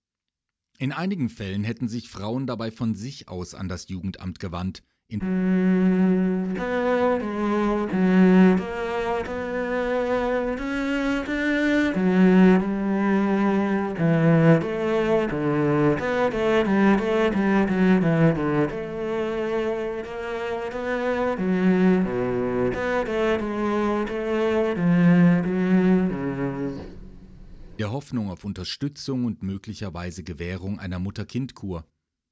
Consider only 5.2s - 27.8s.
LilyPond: \new Staff \with { instrumentName = "cello" } { \time 4/4 \tempo 4 = 89 fis2 b4 gis4 | fis4 ais4 b2 | cis'4 d'4 fis4 g4~ | g4 e4 a4 d4 |
b8 a8 g8 a8 g8 fis8 e8 d8 | a2 ais4 b4 | fis4 b,4 b8 a8 gis4 | a4 f4 fis4 cis4 | }